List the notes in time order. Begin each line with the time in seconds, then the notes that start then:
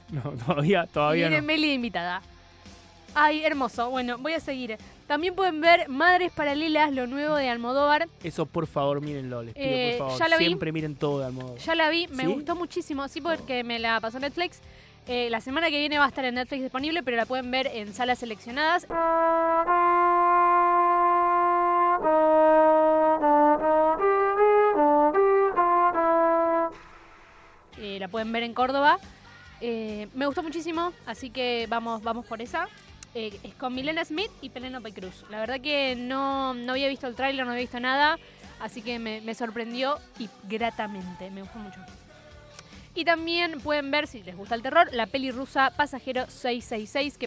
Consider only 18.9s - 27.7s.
18.90 E4
19.67 F4
22.03 D#4
23.20 D4
23.59 D#4
23.99 G4
24.37 G#4
24.74 D4
25.13 G4
25.56 F4
25.93 E4